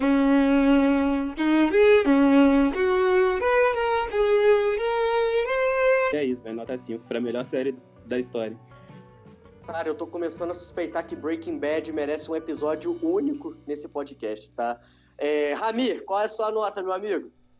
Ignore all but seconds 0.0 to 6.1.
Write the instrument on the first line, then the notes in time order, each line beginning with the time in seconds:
violin
0.00 C#4
1.37 D#4
1.71 G#4
2.05 C#4
2.74 F#4
3.40 B4
3.73 A#4
4.11 G#4
4.77 A#4
5.45 C5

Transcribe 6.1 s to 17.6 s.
é isso, velho, nota 5, pra melhor série da história. Cara, eu tô começando a suspeitar que Breaking Bad merece um episódio único nesse podcast, tá? É, Ramir, qual é a sua nota, meu amigo?